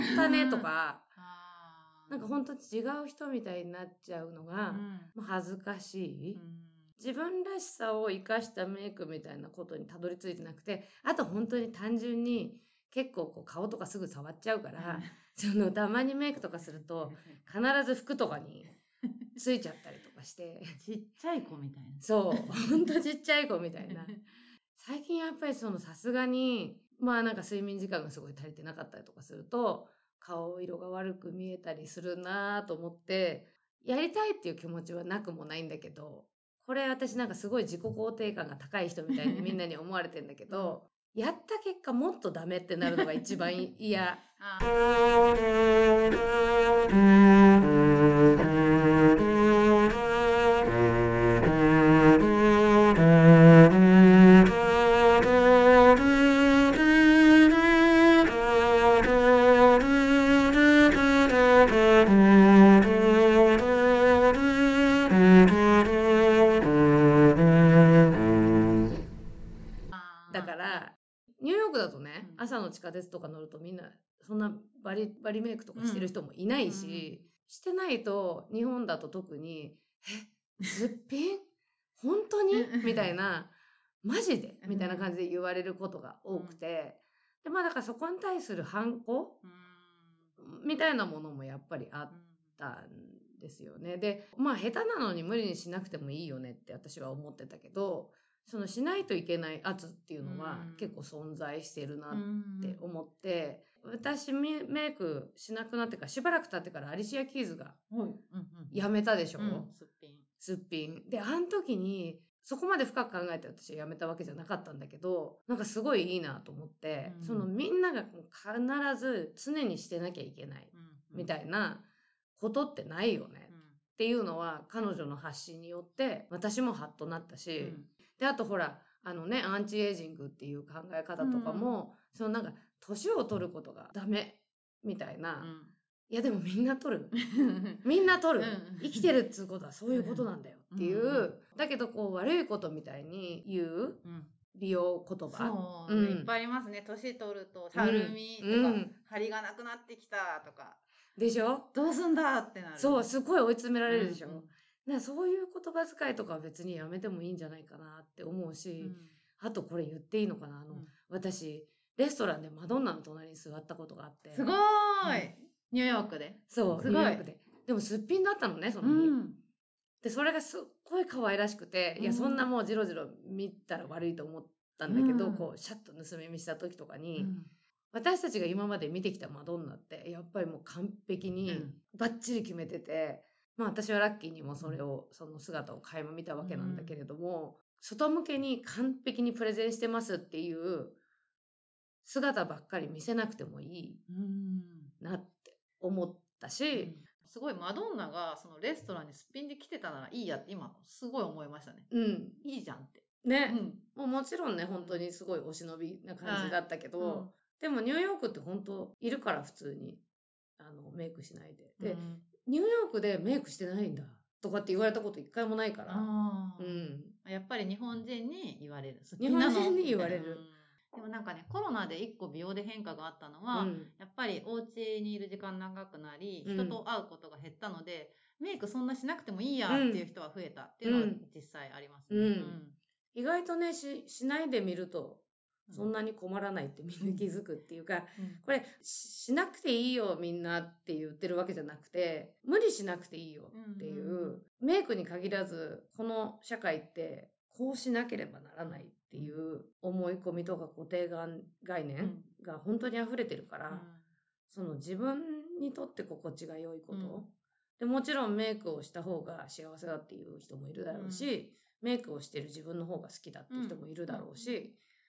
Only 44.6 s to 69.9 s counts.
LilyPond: \new Staff \with { instrumentName = "cello" } { \time 4/4 \tempo 4 = 79 ais4 a4 ais4 g4 | d4 dis4 gis4 ais4 | ais,4 dis4 gis4 e4 | fis4 ais4 b4 cis'4 |
dis'4 e'4 ais4 b4 | cis'4 d'8 cis'8 b8 a8 g4 | a4 b4 cis'4 fis8 gis8 | a4 d4 e4 a,4 | }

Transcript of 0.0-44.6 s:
たねとか、なんか本当に違う人みたいになっちゃうのが、恥ずかしい。うん自分らしさを生かしたメイクみたいなことにたどり着いてなくて、あと本当に単純に結構こう顔とかすぐ触っちゃうから、そのたまにメイクとかすると、必ず服とかについちゃったりとかして、ちっちゃい子みたいな。そう、ほんとちっちゃい子みたいな。最近やっぱりそのさすがに、まあなんか睡眠時間がすごい足りてなかったりとかすると、顔色が悪く見えたりするなと思って、やりたいっていう気持ちはなくもないんだけど、これ私なんかすごい自己肯定感が高い人みたいにみんなに思われてんだけど、やった結果もっとダメってなるのが一番嫌